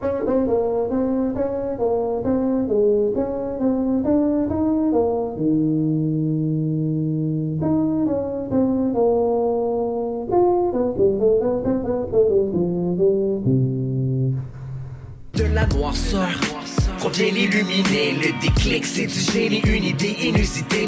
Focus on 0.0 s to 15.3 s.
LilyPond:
\new Staff \with { instrumentName = "tuba" } { \time 4/4 \tempo 4 = 134 cis'8 c'8 ais4 c'4 cis'4 | ais4 c'4 gis4 cis'4 | c'4 d'4 dis'4 ais4 | dis1~ |
dis4 dis'4 cis'4 c'4 | ais2. f'4 | b8 g8 a8 b8 c'8 b8 a8 g8 | f4 g4 c2 | }